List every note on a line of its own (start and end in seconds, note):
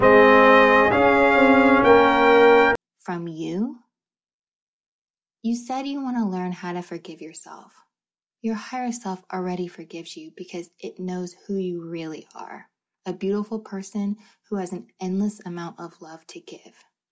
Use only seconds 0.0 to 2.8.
0.00 0.91 G#3
0.00 0.90 C4
0.00 1.86 G#4
0.00 0.91 D#5
0.91 2.75 C#4
0.91 1.36 C#4
0.91 1.83 F5
1.36 1.82 C4
1.83 2.75 A#3
1.83 2.75 A#4
1.83 2.75 G5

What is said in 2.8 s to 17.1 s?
from you? You said you want to learn how to forgive yourself. Your higher self already forgives you because it knows who you really are. A beautiful person who has an endless amount of love to give.